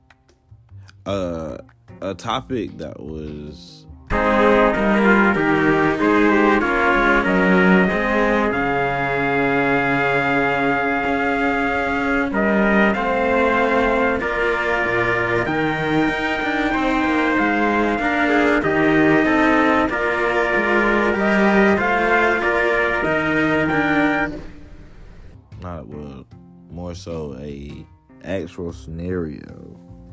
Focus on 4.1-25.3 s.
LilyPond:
<<
  \new Staff \with { instrumentName = "trumpet" } { \time 4/4 \tempo 4 = 95 gis'4 ais'2 c''4 | cis''4 dis''2 f''4~ | f''1~ | f''4 dis''4 f''2 |
d''2 g''2~ | g''4 f''2 dis''4~ | dis''4 d''2 dis''4 | f''4 d''4 dis''4 g''4 | }
  \new Staff \with { instrumentName = "trumpet" } { \time 4/4 dis'4. f'8 g'4 gis'8 g'8 | f'4 ais'4 gis'2~ | gis'1~ | gis'4 ais'4 c''2 |
ais'1 | c''2 ais'8 gis'8 g'4 | a'4 ais'2. | c''4 ais'2. | }
  \new Staff \with { instrumentName = "cello" } { \time 4/4 c'4 ais4 dis'2 | cis'2 c'4 cis'4~ | cis'1~ | cis'2 c'2 |
f'2 dis'2~ | dis'2 d'4 dis'4~ | dis'4 f'2 g'4 | f'2 dis'4 d'4 | }
  \new Staff \with { instrumentName = "cello" } { \time 4/4 gis4 g4 dis4 gis4 | ais8 gis8 fis4 gis4 cis4~ | cis2. cis'4~ | cis'4 g4 a2 |
ais4 ais,4 dis4 dis'8 d'8 | c'8 ais8 gis4 ais4 dis4 | c'4 ais4 gis4 g4 | a4 ais4 dis2 | }
>>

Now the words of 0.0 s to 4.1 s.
uh, a topic that was